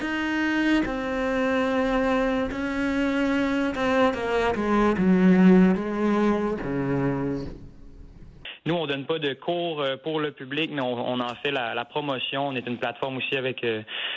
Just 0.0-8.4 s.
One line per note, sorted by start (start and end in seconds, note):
0.00 0.82 D#4
0.85 2.49 C4
2.51 3.74 C#4
3.74 4.13 C4
4.13 4.54 A#3
4.55 4.96 G#3
4.97 5.75 F#3
5.75 6.57 G#3
6.62 7.45 C#3